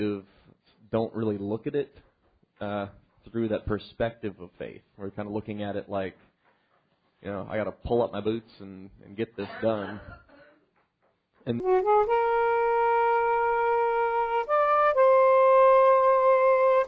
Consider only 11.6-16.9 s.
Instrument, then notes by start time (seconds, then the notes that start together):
saxophone
11.60 F#4
11.81 G#4
12.06 A#4
14.46 D5
14.94 C5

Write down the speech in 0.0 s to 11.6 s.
of don't really look at it uh, through that perspective of faith. We're kind of looking at it like, you know, I got to pull up my boots and, and get this done. And